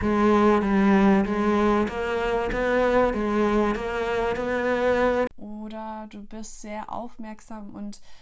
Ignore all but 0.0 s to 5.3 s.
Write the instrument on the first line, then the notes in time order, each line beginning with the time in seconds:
cello
0.01 G#3
0.62 G3
1.25 G#3
1.88 A#3
2.52 B3
3.13 G#3
3.75 A#3
4.36 B3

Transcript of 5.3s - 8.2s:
Oder du bist sehr aufmerksam und